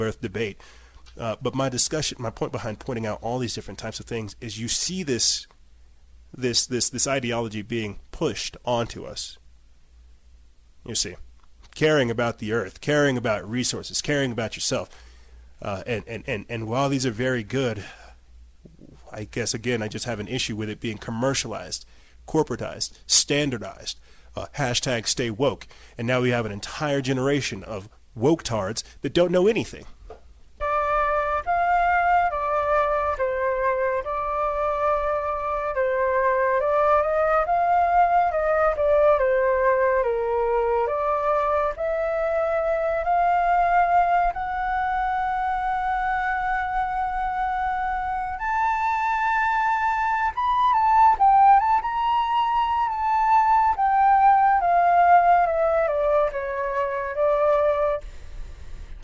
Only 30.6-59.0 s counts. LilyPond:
\new Staff \with { instrumentName = "flute" } { \time 4/4 \tempo 4 = 70 d''4 f''4 d''4 c''4 | d''2 c''4 d''8 dis''8 | f''4 dis''8 d''8 c''4 ais'4 | d''4 e''4. f''4. |
fis''1~ | fis''8. a''2~ a''16 b''8 a''8 | g''8 a''16 ais''4~ ais''16 a''4 g''4 | f''4 e''8 d''8 cis''4 d''4 | }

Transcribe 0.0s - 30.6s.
Earth debate. Uh, but my discussion, my point behind pointing out all these different types of things is you see this, this, this, this ideology being pushed onto us. You see, caring about the Earth, caring about resources, caring about yourself uh, and, and, and, and while these are very good, I guess again, I just have an issue with it being commercialized, corporatized, standardized. Uh, hashtag stay woke. And now we have an entire generation of woke tards that don't know anything.